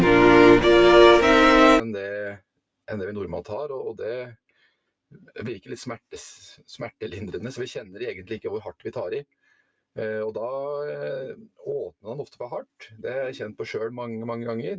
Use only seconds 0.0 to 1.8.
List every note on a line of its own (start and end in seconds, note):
0.00 0.61 A#2
0.00 0.61 D4
0.00 0.59 F4
0.00 0.60 A#4
0.61 1.20 A#3
0.61 1.20 F4
0.61 1.80 A#4
0.61 1.21 D5
1.20 1.79 C4
1.20 1.80 D#4
1.20 1.80 E5